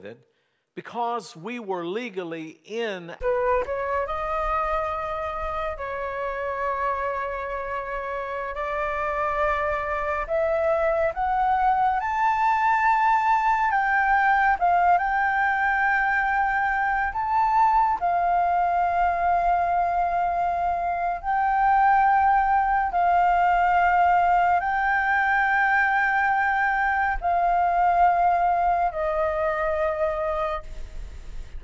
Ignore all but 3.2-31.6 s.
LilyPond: \new Staff \with { instrumentName = "flute" } { \time 4/4 \tempo 4 = 70 b'8 cis''8 dis''2 cis''4~ | cis''2~ cis''16 d''4.~ d''16~ | d''16 e''4 fis''4 a''4.~ a''16~ | a''16 g''4 f''8 g''2~ g''16~ |
g''16 a''4 f''2~ f''8.~ | f''4 g''2 f''4~ | f''4 g''2. | f''2 dis''2 | }